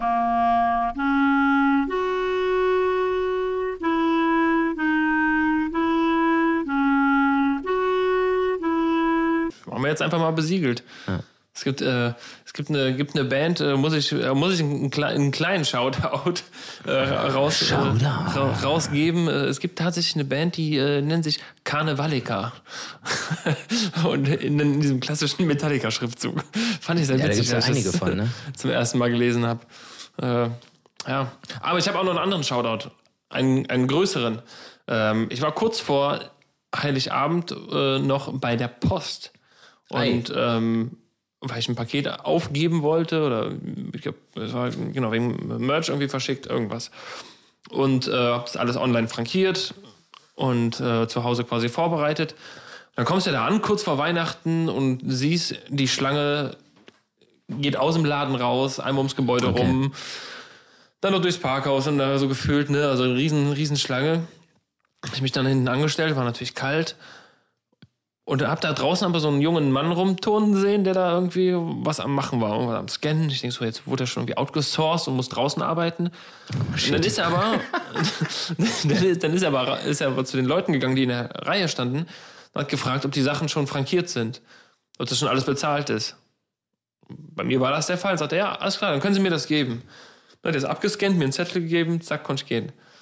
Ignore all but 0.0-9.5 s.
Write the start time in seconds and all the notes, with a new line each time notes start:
0.00 A#3
0.95 C#4
1.87 F#4
3.80 E4
4.74 D#4
5.70 E4
6.64 C#4
7.63 F#4
8.59 E4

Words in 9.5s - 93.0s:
haben wir jetzt einfach mal besiegelt. Es gibt, äh, es gibt eine, gibt eine Band, äh, muss ich, äh, muss ich einen, einen kleinen Shoutout äh, raus, Shoutout. Äh, ra rausgeben. Es gibt tatsächlich eine Band, die äh, nennt sich Carnevalika. Und in, in diesem klassischen Metallica-Schriftzug. Fand ich sehr Ja, da witzig, ja als ich einige das von, ne? zum ersten Mal gelesen habe. Äh, ja, aber ich habe auch noch einen anderen Shoutout, einen, einen größeren. Ähm, ich war kurz vor Heiligabend äh, noch bei der Post und ähm, weil ich ein Paket aufgeben wollte oder ich glaub, es war genau wegen Merch irgendwie verschickt irgendwas und äh, habe das alles online frankiert und äh, zu Hause quasi vorbereitet. Dann kommst du da an kurz vor Weihnachten und siehst die Schlange geht aus dem Laden raus, einmal ums Gebäude Okay. rum, dann noch durchs Parkhaus und da so gefühlt, ne, also eine riesen, riesen Schlange. Hab Ich mich dann hinten angestellt, war natürlich kalt. Und hab da draußen aber so einen jungen Mann rumturnen sehen, der da irgendwie was am Machen war, irgendwas am Scannen. Ich denke so, jetzt wurde er schon irgendwie outgesourced und muss draußen arbeiten. und dann ist er aber, dann ist, dann ist er aber, ist er aber zu den Leuten gegangen, die in der Reihe standen, und hat gefragt, ob die Sachen schon frankiert sind. Ob das schon alles bezahlt ist. Bei mir war das der Fall. Sagt er, ja, alles klar, dann können Sie mir das geben. Dann hat er es abgescannt, mir einen Zettel gegeben, zack, konnte ich gehen.